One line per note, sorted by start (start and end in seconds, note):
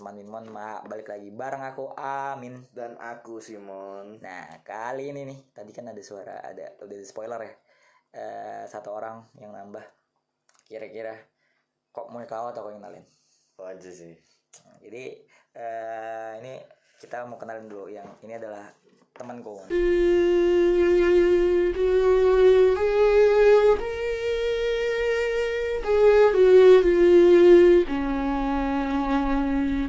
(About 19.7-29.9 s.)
19.70 21.73 F4
21.75 22.76 F#4
22.76 23.77 G#4
23.80 25.83 A#4
25.83 26.33 G#4
26.33 26.82 F#4
26.82 27.84 F4
27.88 29.89 C#4